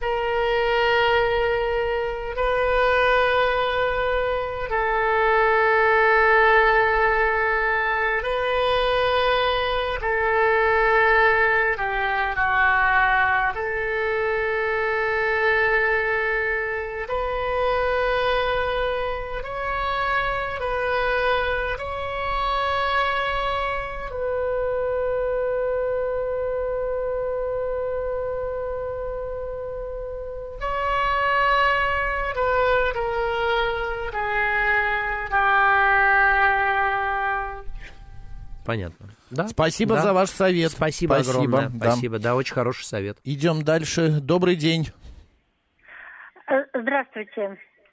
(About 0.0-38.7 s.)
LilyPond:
\new Staff \with { instrumentName = "oboe" } { \time 4/4 \tempo 4 = 51 ais'2 b'2 | a'2. b'4~ | b'8 a'4. g'8 fis'4 a'8~ | a'2~ a'8 b'4.~ |
b'8 cis''4 b'4 cis''4.~ | cis''8 b'2.~ b'8~ | b'2 cis''4. b'8 | ais'4 gis'4 g'2 | }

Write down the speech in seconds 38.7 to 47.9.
понятно. Да? Спасибо Да. за ваш совет. Спасибо, огромное. да. Спасибо, да, очень хороший совет. Идем дальше. Добрый день. Э, Здравствуйте.